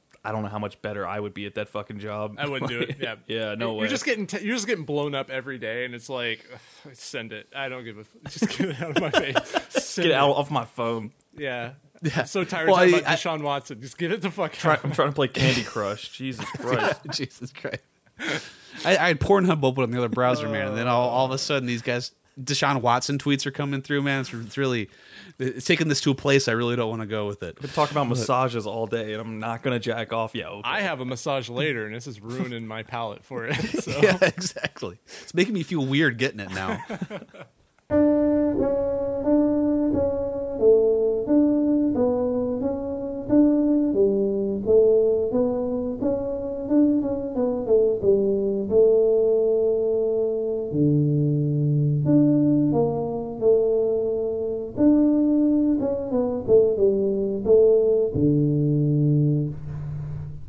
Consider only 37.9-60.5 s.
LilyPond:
\new Staff \with { instrumentName = "tuba" } { \time 4/4 \tempo 4 = 89 d'4 cis'4 d'4 cis'4 | a4 d'4 b4 cis'4 | d'4 g4 a4 b4 | cis'4 d'8 cis'8 b8 a8 g4 |
a2. d4~ | d4 d'4 ais4 a4~ | a4 d'4. cis'8 b8 a8 | g4 a4 d2 | }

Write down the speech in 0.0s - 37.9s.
I don't know how much better I would be at that fucking job. I wouldn't do it. Yeah, yeah, no you're way. just getting, t- you're just getting blown up every day, and it's like, ugh, send it. I don't give a. F- just get it out of my face. Send get it. out off my phone. Yeah. Yeah. I'm so tired Well, of talking I- about I- Deshaun Watson. Just get it the fuck Try, out. I'm trying to play Candy Crush. Jesus Christ. Jesus Christ. I, I had Pornhub open on the other browser, man, and then all, all of a sudden these guys, Deshaun Watson tweets are coming through, man. It's, it's really, it's taking this to a place I really don't want to go with it. We talk about massages all day, and I'm not gonna jack off. Yeah, okay. I have a massage later, and this is ruining my palate for it. So. Yeah, exactly. It's making me feel weird getting it now.